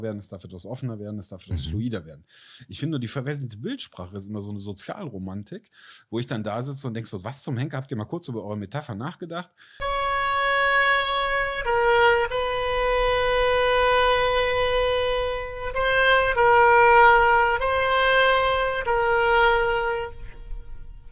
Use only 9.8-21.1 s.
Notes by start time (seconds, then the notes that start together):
9.80 C#5
11.65 A#4
12.30 B4
15.74 C5
16.36 A#4
17.60 C5
18.85 A#4